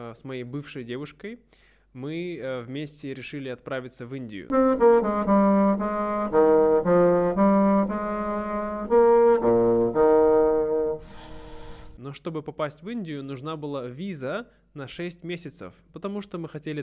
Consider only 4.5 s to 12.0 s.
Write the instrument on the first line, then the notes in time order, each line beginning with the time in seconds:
bassoon
4.50 C4
4.79 A#3
5.01 G#3
5.25 G3
5.78 G#3
6.31 D#3
6.84 F3
7.35 G3
7.88 G#3
8.88 A#3
9.40 A#2
9.93 D#3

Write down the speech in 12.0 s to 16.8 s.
Но чтобы попасть в Индию, нужна была виза на 6 месяцев, потому что мы хотели